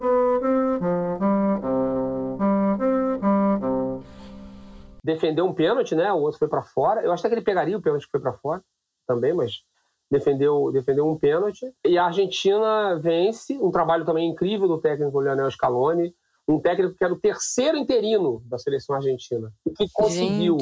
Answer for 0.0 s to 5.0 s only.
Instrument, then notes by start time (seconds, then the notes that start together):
bassoon
0.00 B3
0.40 C4
0.79 F3
1.19 G3
1.60 C3
2.38 G3
2.78 C4
3.21 G3
3.59 C3